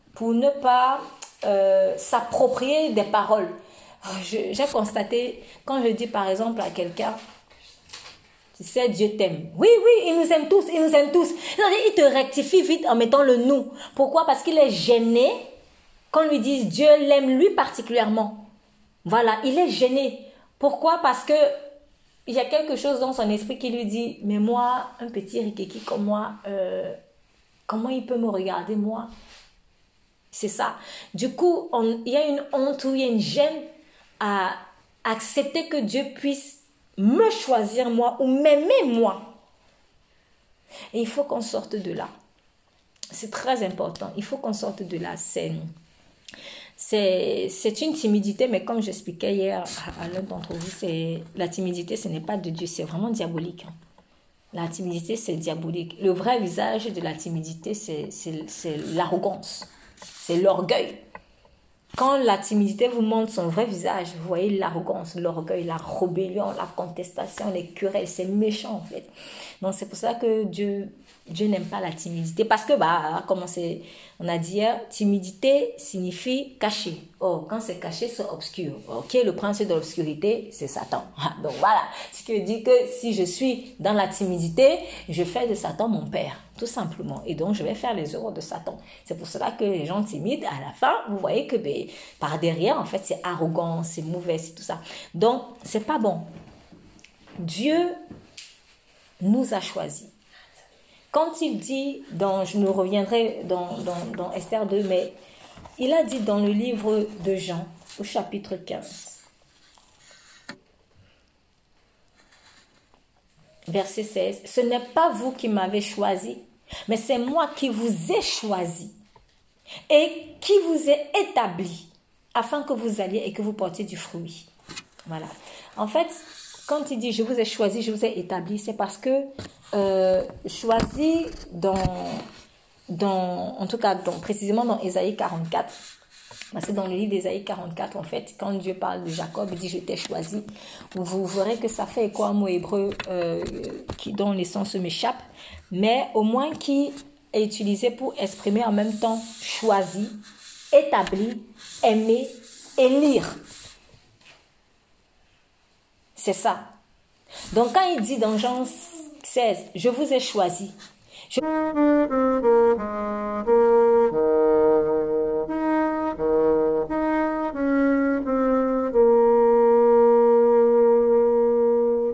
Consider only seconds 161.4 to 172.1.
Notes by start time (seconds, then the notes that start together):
161.40 D#4
161.74 D4
162.08 C4
162.41 A#3
162.76 G#3
163.45 A#3
164.11 D#3
165.47 D#4
166.16 D#3
166.89 D#4
167.53 C#4
168.25 C4
168.92 A#3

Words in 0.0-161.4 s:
pour ne pas euh, s'approprier des paroles. J'ai constaté, quand je dis par exemple à quelqu'un, tu sais, Dieu t'aime. Oui, oui, il nous aime tous, il nous aime tous. Il te rectifie vite en mettant le nous. Pourquoi? Parce qu'il est gêné quand lui dise Dieu l'aime lui particulièrement. Voilà, il est gêné. Pourquoi? Parce que il y a quelque chose dans son esprit qui lui dit, mais moi, un petit rikiki comme moi, euh, Comment il peut me regarder moi? C'est ça. Du coup, il y a une honte ou il y a une gêne à accepter que Dieu puisse me choisir moi ou m'aimer moi. Et il faut qu'on sorte de là. C'est très important. Il faut qu'on sorte de scène. C'est une timidité, mais comme j'expliquais hier à, l'un d'entre vous, la timidité, ce n'est pas de Dieu, c'est vraiment diabolique. Hein. La timidité, c'est diabolique. Le vrai visage de la timidité, c'est l'arrogance, c'est l'orgueil. Quand la timidité vous montre son vrai visage, vous voyez l'arrogance, l'orgueil, la rébellion, la contestation, les querelles, c'est méchant en fait. Donc c'est pour ça que Dieu Dieu n'aime pas la timidité parce que, bah, comme on, a dit hier, timidité signifie caché. Oh, quand c'est caché, c'est obscur. Ok, le prince de l'obscurité, c'est Satan. Donc voilà, ce qui veut dire que si je suis dans la timidité, je fais de Satan mon père, tout simplement. Et donc, je vais faire les œuvres de Satan. C'est pour cela que les gens timides, à la fin, vous voyez que ben, par derrière, en fait, c'est arrogant, c'est mauvais, c'est tout ça. Donc, c'est pas bon. Dieu nous a choisis. Quand il dit, dans, je nous reviendrai dans, dans, Esther 2, mais il a dit dans le livre de Jean, au chapitre 15, verset 16, ce n'est pas vous qui m'avez choisi, mais c'est moi qui vous ai choisi et qui vous ai établi afin que vous alliez et que vous portiez du fruit. Voilà. En fait, quand il dit je vous ai choisi, je vous ai établi, c'est parce que euh, choisi dans, en tout cas, dans, précisément dans Ésaïe 44, c'est dans le livre d'Ésaïe 44, en fait, quand Dieu parle de Jacob, il dit Je t'ai choisi. Vous verrez que ça fait quoi un mot hébreu euh, qui, dont l'essence m'échappe, mais au moins qui est utilisé pour exprimer en même temps choisi, établi, aimer, élire. C'est ça. Donc quand il dit dans Jean 16, je vous ai choisi, je